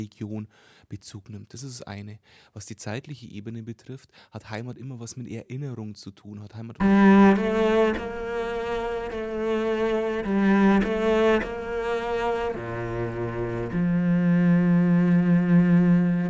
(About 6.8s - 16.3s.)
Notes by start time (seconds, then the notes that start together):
6.80 G3
7.36 A3
7.97 A#3
9.11 A3
10.24 G3
10.83 A3
11.42 A#3
12.54 A#2
13.72 F3